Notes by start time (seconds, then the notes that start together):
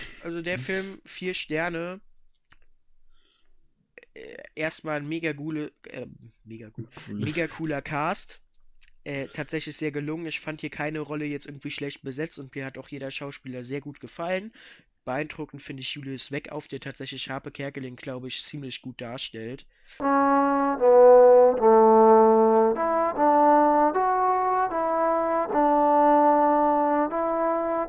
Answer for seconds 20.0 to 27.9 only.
20.00 C#4
20.78 B3
21.58 A3
22.75 E4
23.16 D4
23.93 F#4
24.70 E4
25.52 D4
27.10 E4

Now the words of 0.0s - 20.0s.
Also der Film, vier Sterne. Äh, erstmal ein mega coole, äh, mega cool, mega cooler Cast. Äh, tatsächlich sehr gelungen. Ich fand hier keine Rolle jetzt irgendwie schlecht besetzt und mir hat auch jeder Schauspieler sehr gut gefallen. Beeindruckend finde ich Julius Weckauf, der tatsächlich Harpe Kerkeling, glaube ich, ziemlich gut darstellt.